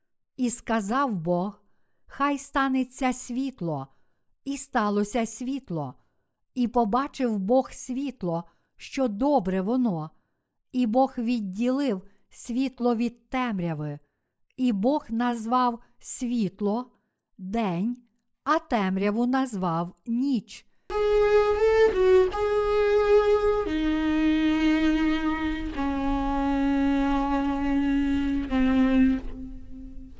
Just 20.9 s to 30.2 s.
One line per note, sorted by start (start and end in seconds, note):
20.90 21.57 G#4
21.57 21.92 A4
21.93 22.27 F#4
22.32 23.66 G#4
23.66 25.73 D#4
25.75 28.49 C#4
28.49 29.18 C4